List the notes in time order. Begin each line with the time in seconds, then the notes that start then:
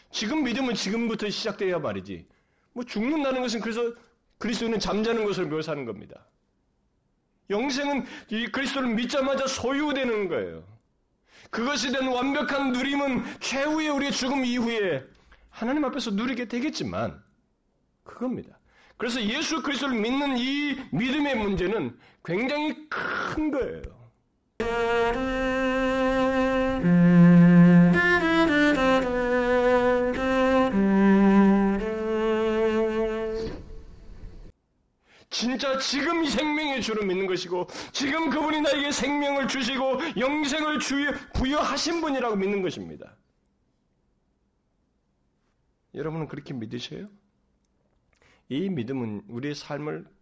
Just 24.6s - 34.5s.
24.60 A#3
25.14 C4
26.82 F3
27.93 F4
28.21 E4
28.48 D4
28.75 C4
29.02 B3
30.16 C4
30.71 G3
31.79 A3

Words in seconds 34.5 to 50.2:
진짜 지금 이 생명의 주를 믿는 것이고 지금 그분이 나에게 생명을 주시고 영생을 주여 부여하신 분이라고 믿는 것입니다. 여러분은 그렇게 믿으세요? 이 믿음은 우리의 삶을